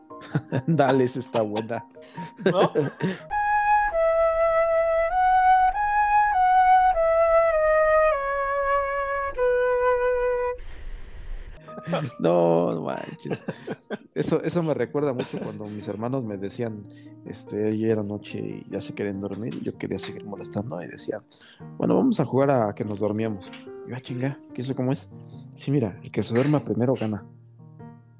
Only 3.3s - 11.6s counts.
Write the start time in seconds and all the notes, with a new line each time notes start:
3.30 G#5
3.91 E5
5.09 F#5
5.73 G#5
6.32 F#5
6.93 E5
7.51 D#5
8.11 C#5
9.36 B4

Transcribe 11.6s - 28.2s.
No, manches. Eso, eso me recuerda mucho cuando mis hermanos me decían, este, ayer era noche y ya se querían dormir, y yo quería seguir molestando y decían, bueno, vamos a jugar a que nos dormíamos. Y yo, ah, chinga, ¿qué eso cómo es? Sí, mira, el que se duerma primero gana.